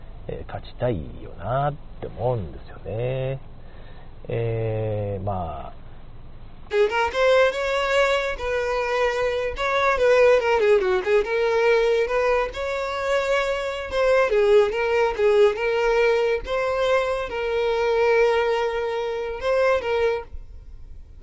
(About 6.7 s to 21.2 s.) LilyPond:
\new Staff \with { instrumentName = "violin" } { \time 4/4 \tempo 4 = 142 gis'8 ais'8 c''4 cis''2 | b'2~ b'8. cis''4 b'16~ | b'8. ais'8 gis'8 fis'8 gis'8 ais'4~ ais'16~ | ais'8. b'4 cis''2~ cis''16~ |
cis''4 c''4 gis'4 ais'4 | gis'4 ais'2 c''4~ | c''4 ais'2.~ | ais'2 c''4 ais'4 | }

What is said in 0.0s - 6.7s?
えー、勝ちたいよなって思うんですよね。えー、まあ、